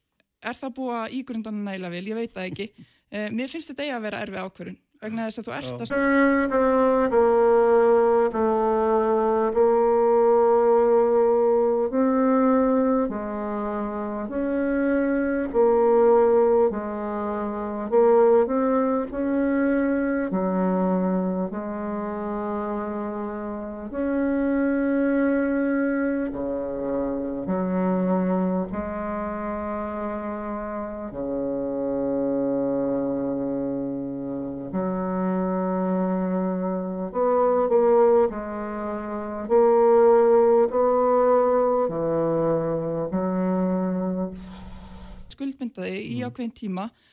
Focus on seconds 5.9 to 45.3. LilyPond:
\new Staff \with { instrumentName = "bassoon" } { \time 4/4 \tempo 4 = 50 cis'8 c'8 ais4 a4 ais4~ | ais4 c'4 gis4 cis'4 | ais4 gis4 ais8 c'8 cis'4 | fis4 gis2 cis'4~ |
cis'4 cis4 fis4 gis4~ | gis4 cis2. | fis2 b8 ais8 gis4 | ais4 b4 e4 fis4 | }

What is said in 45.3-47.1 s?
skuldmynda þig í mhm. ákveðin tíma